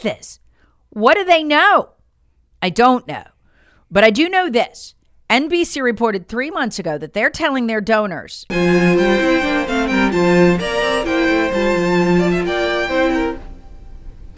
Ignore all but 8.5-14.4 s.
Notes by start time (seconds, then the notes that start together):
8.50 F3 F4 C5 G#5
8.97 G3 G5
9.19 C4 E4
9.42 A#3 D4
9.67 A3 C4 F5
9.87 G3 A#4 G5
10.10 F3 F4 C5 A5
10.59 A#3 A#4 D5 A#5
10.81 C4
11.03 A#3 E4 C5 G5
11.28 A3
11.51 G3 F4 A5
11.75 F3
12.18 D5
12.31 E5
12.44 A#3 D5 G5
12.88 C4 E4 C5
13.14 A#4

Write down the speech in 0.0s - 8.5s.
this. What do they know? I don't know. But I do know this. NBC reported three months ago that they're telling their donors,